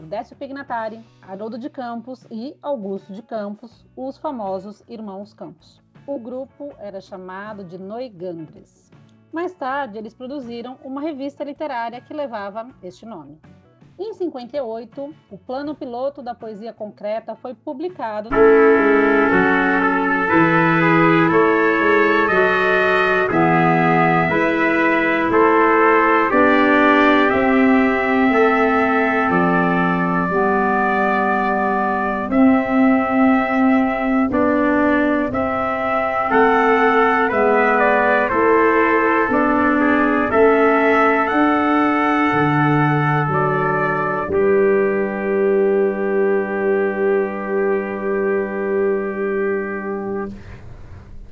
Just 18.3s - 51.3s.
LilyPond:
<<
  \new Staff \with { instrumentName = "trumpet" } { \time 4/4 \tempo 4 = 60 a'2 b'4 cis''4 | dis''4 e''2 c''4 | d''4 e''2 d''4~ | d''2 e''2 |
d''4 e''4 fis''4 e''8 d''8 | c''4 d''4 e''4 fis''4~ | fis''4 d''4 b'2~ | b'1 | }
  \new Staff \with { instrumentName = "trumpet" } { \time 4/4 e'4 fis'8 a'4 gis'8 a'4~ | a'4 gis'4 b'4 a'4 | g'2 a'2 | g'1~ |
g'2 a'4 b'4 | a'4. gis'8 a'2~ | a'2 g'2~ | g'1 | }
  \new Staff \with { instrumentName = "clarinet" } { \time 4/4 cis'2 e'2 | fis'4 b4 e'2 | d'4 c'2. | b2 c'2 |
d'4 c'2 b4 | e'4 d'4 cis'4 d'4~ | d'1~ | d'1 | }
  \new Staff \with { instrumentName = "tuba" } { \time 4/4 a8 gis8 fis4 e4 a8 gis8 | fis4 e4 gis4 a4 | b4 c'4 a4 f4 | g2 c'2 |
b4 c'4 a4 gis4 | a4 b4 a4 d'4 | d4 fis4 g2~ | g1 | }
>>